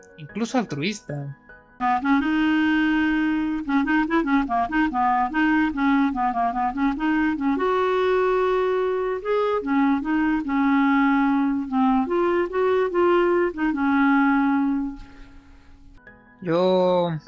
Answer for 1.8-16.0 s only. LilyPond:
\new Staff \with { instrumentName = "clarinet" } { \time 4/4 \tempo 4 = 146 b8 cis'8 dis'2.~ | dis'8 cis'8 dis'8 e'8 cis'8 ais8 dis'8 b8~ | b8 dis'4 cis'4 b8 ais8 b8 | cis'8 dis'4 cis'8 fis'2~ |
fis'2 gis'4 cis'4 | dis'4 cis'2. | c'4 f'4 fis'4 f'4~ | f'8 dis'8 cis'2. | }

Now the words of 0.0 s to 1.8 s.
incluso altruista,